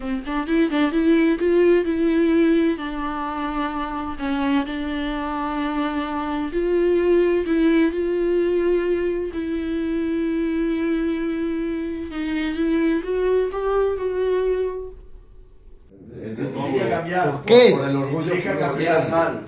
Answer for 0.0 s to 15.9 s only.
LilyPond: \new Staff \with { instrumentName = "viola" } { \time 4/4 \tempo 4 = 129 c'8 d'8 e'8 d'8 e'4 f'4 | e'2 d'2~ | d'4 cis'4 d'2~ | d'2 f'2 |
e'4 f'2. | e'1~ | e'2 dis'4 e'4 | fis'4 g'4 fis'2 | }